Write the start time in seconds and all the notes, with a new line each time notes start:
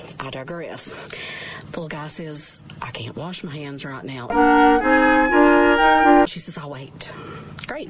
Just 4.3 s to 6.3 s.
4.30 A#3 D4 A#4 F#5
4.79 C4 D#4 G#4 G#5
5.28 D4 F4 A#4
5.77 D#4 G5
6.03 D4 F4